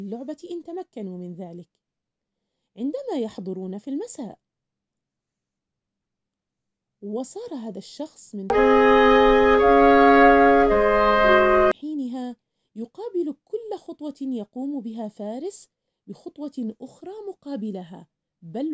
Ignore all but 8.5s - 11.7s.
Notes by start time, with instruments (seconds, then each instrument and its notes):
8.50 bassoon C4, clarinet G#4, oboe D#5, flute G#5
9.57 bassoon C#4, oboe C#5, flute F5
10.67 bassoon G#3, oboe C5, flute D#5
11.23 clarinet F#4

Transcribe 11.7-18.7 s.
حينها يقابل كل خطوة يقوم بها فارس بخطوة أخرى مقابلها بل